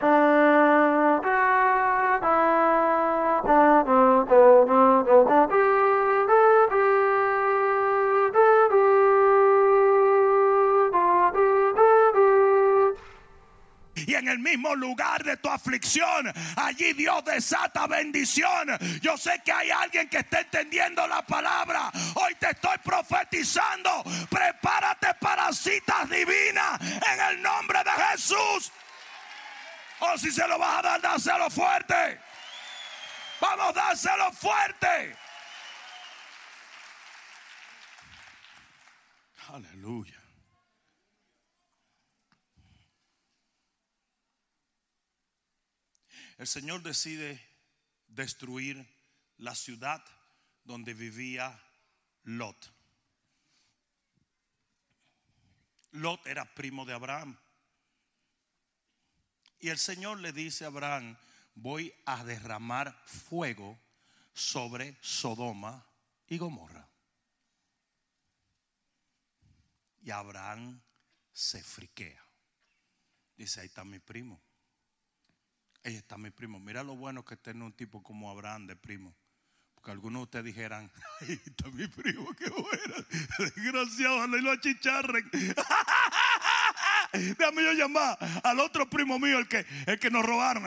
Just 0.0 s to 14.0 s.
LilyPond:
\new Staff \with { instrumentName = "trombone" } { \time 4/4 \tempo 4 = 148 d'2. fis'4~ | fis'4. e'2~ e'8~ | e'8 d'4 c'4 b4 c'8~ | c'8 b8 d'8 g'2 a'8~ |
a'8 g'2.~ g'8~ | g'8 a'4 g'2~ g'8~ | g'2. f'4 | g'4 a'4 g'2 | }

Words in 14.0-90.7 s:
Y en el mismo lugar de tu aflicción, allí Dios desata bendición. Yo sé que hay alguien que está entendiendo la palabra. Hoy te estoy profetizando. Prepárate para citas divinas en el nombre de Jesús. O si se lo vas a dar, dáselo fuerte. Vamos a dárselo fuerte. Aleluya. El Señor decide destruir la ciudad donde vivía Lot. Lot era primo de Abraham. Y el Señor le dice a Abraham, voy a derramar fuego sobre Sodoma y Gomorra. Y Abraham se friquea. Dice, ahí está mi primo. Ahí está mi primo. Mira lo bueno que tiene un tipo como Abraham de primo. Porque algunos de ustedes dijeran, ahí está mi primo, qué bueno. Desgraciado, no lo achicharren. Déjame yo llamar al otro primo mío, el que, el que nos robaron.